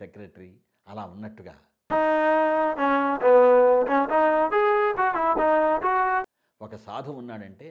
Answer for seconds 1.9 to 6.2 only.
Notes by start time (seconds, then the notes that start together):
1.90 D#4
2.76 C#4
3.21 B3
3.87 C#4
4.09 D#4
4.51 G#4
4.97 F#4
5.14 E4
5.38 D#4
5.82 F#4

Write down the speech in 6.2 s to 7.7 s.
ఒక సాధువు ఉన్నాడంటే